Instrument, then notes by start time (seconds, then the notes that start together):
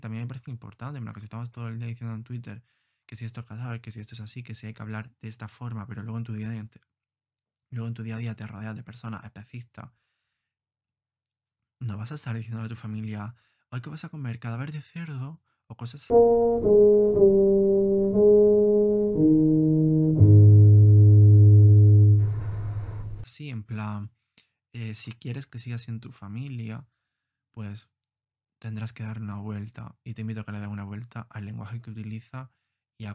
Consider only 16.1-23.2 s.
tuba
16.10 A#3
16.63 G#3
17.14 G3
18.12 G#3
19.15 D#3
20.18 G#2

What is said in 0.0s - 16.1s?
También me parece importante, en plan, que si estamos todo el día diciendo en Twitter que si esto es cadáver, que si esto es así, que si hay que hablar de esta forma, pero luego en tu día luego en tu día, a día te rodeas de personas especistas, no vas a estar diciendo a tu familia, hoy que vas a comer cadáver de cerdo o cosas